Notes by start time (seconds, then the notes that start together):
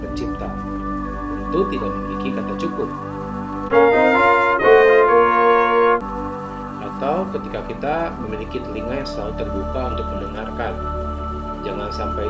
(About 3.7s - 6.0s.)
3.70 A#3 C#4 A#4 F5
3.92 C4 D#4
4.14 C#4 F4
4.58 A3 F#4 C5 D#5
4.88 F4
5.07 A#3 A#4 C#5